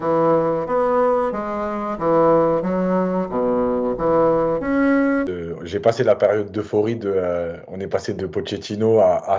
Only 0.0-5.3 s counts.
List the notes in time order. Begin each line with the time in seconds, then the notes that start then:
0.00 E3
0.66 B3
1.32 G#3
1.98 E3
2.62 F#3
3.29 B2
3.97 E3
4.60 C#4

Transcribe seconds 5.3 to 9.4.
Euh, j'ai passé la période d'euphorie de, euh, on est passé de Pochettino à, à